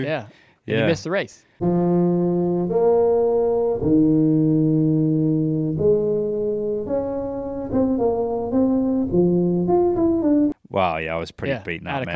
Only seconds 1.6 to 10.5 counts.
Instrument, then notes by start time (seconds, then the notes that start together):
tuba
1.60 F3
2.69 A#3
3.81 D#3
5.78 G#3
6.86 C#4
7.71 C4
7.98 A#3
8.51 C4
9.12 F3
9.67 F4
9.95 E4
10.21 D4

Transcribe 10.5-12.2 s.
Wow, yeah, I was pretty Yeah, beaten out up, man.